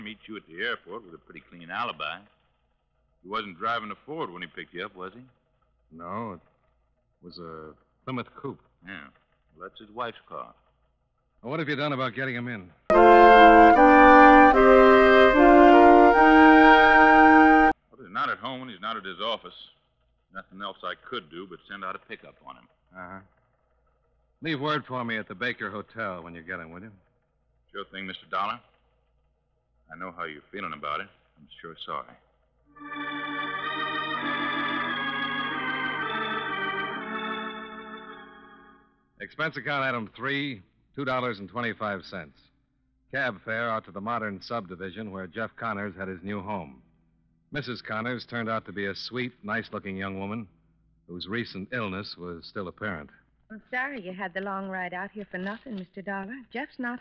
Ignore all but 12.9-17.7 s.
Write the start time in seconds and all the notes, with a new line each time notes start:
12.90 A3 F4 C5
12.96 F5
13.36 E4
13.74 B3 D4 D5 G5
14.51 C4 G4 C5 D#5
15.33 D4 F4 F5
15.72 A#4
16.13 D#4 G5